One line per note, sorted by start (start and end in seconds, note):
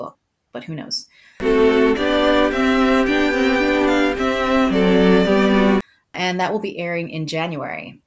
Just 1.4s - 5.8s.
1.40 1.95 A3
1.40 1.96 C4
1.40 1.96 F#4
1.40 1.96 A4
1.96 2.51 B3
1.96 2.53 D4
1.96 4.71 G4
1.96 2.51 D5
2.51 3.06 C4
2.51 3.08 C4
2.51 3.05 E5
3.05 4.17 B3
3.05 3.33 D4
3.05 3.87 G5
3.33 3.59 C4
3.59 4.14 D4
3.87 4.14 F5
4.17 5.25 C4
4.17 4.70 C4
4.17 4.71 E5
4.70 5.25 F#3
4.70 5.26 A4
4.70 5.81 D5
5.25 5.81 G3
5.25 5.80 B3
5.25 5.53 G4
5.55 5.81 F#4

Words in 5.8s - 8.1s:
And that will be airing in January.